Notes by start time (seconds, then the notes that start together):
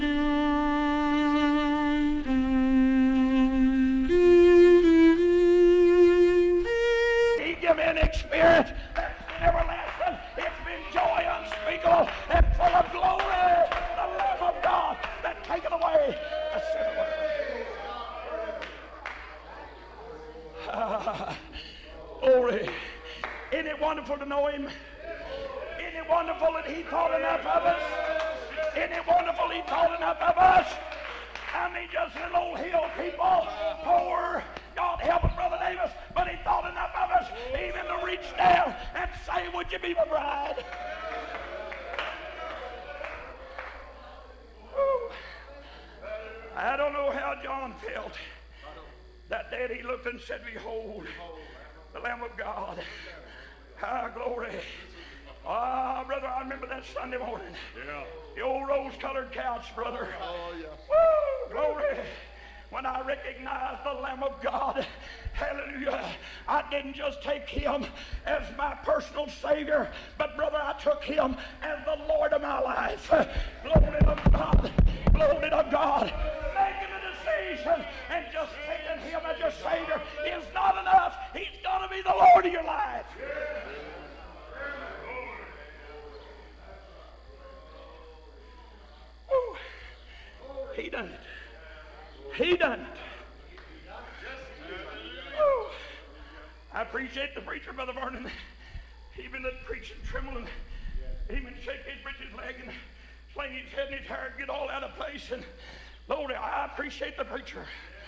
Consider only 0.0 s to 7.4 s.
0.00 D4
2.25 C4
4.09 F4
4.83 E4
5.16 F4
6.65 A#4